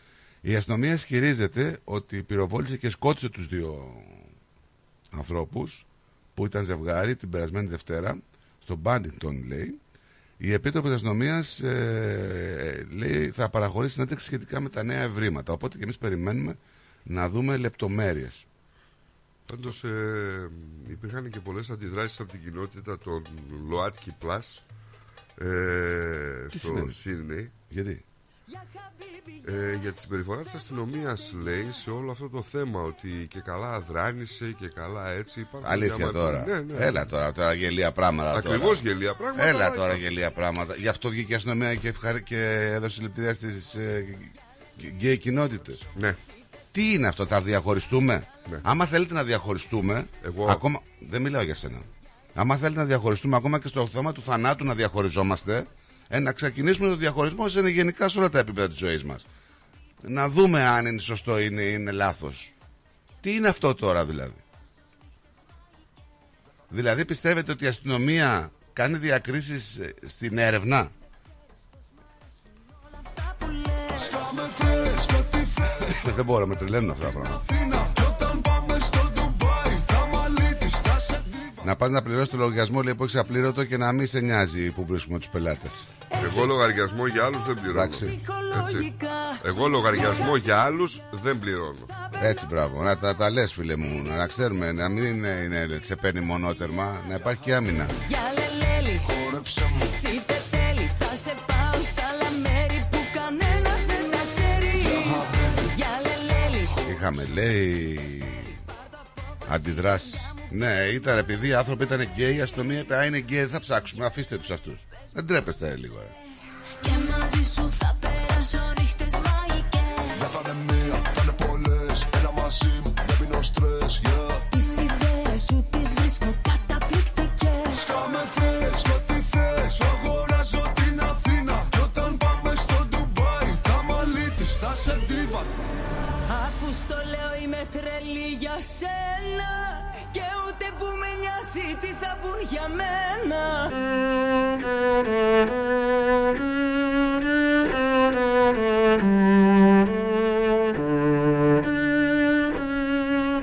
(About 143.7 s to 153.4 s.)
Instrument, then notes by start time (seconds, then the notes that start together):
cello
143.70 C4
144.62 B3
145.05 A3
145.47 B3
146.37 C#4
147.21 D4
147.72 C4
148.13 B3
148.55 A3
149.00 G3
149.86 A3
150.77 D3
151.63 D4
152.57 C#4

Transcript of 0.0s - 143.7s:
Η αστυνομία ισχυρίζεται ότι πυροβόλησε και σκότωσε τους δύο ανθρώπους που ήταν ζευγάρι την περασμένη Δευτέρα στο Μπάντιγκτον λέει. Η Επίτροπη της Αστυνομίας ε, λέει θα παραχωρήσει συνέντευξη σχετικά με τα νέα ευρήματα. Οπότε και εμείς περιμένουμε να δούμε λεπτομέρειες. Πάντω ε, υπήρχαν και πολλέ αντιδράσει από την κοινότητα των ΛΟΑΤΚΙ Plus ε, Τι στο σημαίνει? Σίδνεϊ. Γιατί? Ε, για τη συμπεριφορά της αστυνομίας λέει σε όλο αυτό το θέμα ότι και καλά αδράνησε και καλά έτσι υπάρχουν Αλήθεια διαμα- τώρα. Ναι, ναι. Έλα τώρα, τώρα γελία πράγματα. Ακριβώς τώρα. γελία πράγματα, Έλα αλλά τώρα είπα. γελία πράγματα. Γι' αυτό βγήκε η αστυνομία και, ευχαρι... και έδωσε συλληπιτήρια στι ε, γκέι κοινότητε. Ναι. Τι είναι αυτό, θα διαχωριστούμε; Άμα θέλετε να διαχωριστούμε. Εγώ- Ακόμα... Δεν μιλάω για σένα. Άμα θέλετε να διαχωριστούμε, ακόμα και στο θέμα του θανάτου να διαχωριζόμαστε, ε, να ξεκινήσουμε το διαχωρισμό σε γενικά σε όλα τα επίπεδα της ζωής μας. Να δούμε αν είναι σωστό ή είναι, είναι λάθος. Τι είναι αυτό τώρα δηλαδή; Δηλαδή πιστεύετε ότι η αστυνομία κάνει διακρίσεις ε, στην έρευνα; Δεν μπορώ, με τρελαίνουν αυτά τα πράγματα. Να πας να πληρώσεις το λογαριασμό λέει, που έχεις απλήρωτο και να μην σε νοιάζει που βρίσκουμε τους πελάτες. Εγώ λογαριασμό για άλλους δεν πληρώνω. Εντάξει. Έτσι. Εγώ λογαριασμό για άλλους δεν πληρώνω. Έτσι, μπράβο. Να τα, τα λες φίλε μου, να ξέρουμε, να μην είναι, είναι, σε παίρνει μονότερμα, να υπάρχει και άμυνα. Για λελέλη Είχαμε, λέει, αντιδράσεις. Ναι, ήταν επειδή οι άνθρωποι ήταν γκέι, η αστυνομία είπε: Α, είναι γκέι, δεν θα ψάξουμε, αφήστε τους αυτούς. Δεν ντρέπεστε, ρε, λίγο. Ρε. Και μαζί σένα Και ούτε που με νοιάζει τι θα πουν για μένα